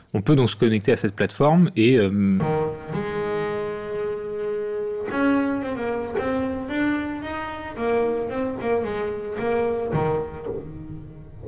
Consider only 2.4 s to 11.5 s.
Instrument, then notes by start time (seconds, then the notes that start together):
double bass
2.40 D#3
2.93 G#3
5.11 C#4
5.62 C4
5.75 A#3
6.18 C4
6.69 D4
7.22 D#4
7.76 A#3
8.29 C4
8.61 A#3
8.84 G#3
9.39 A#3
9.93 D#3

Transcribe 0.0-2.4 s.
on peut donc se connecter à cette plateforme et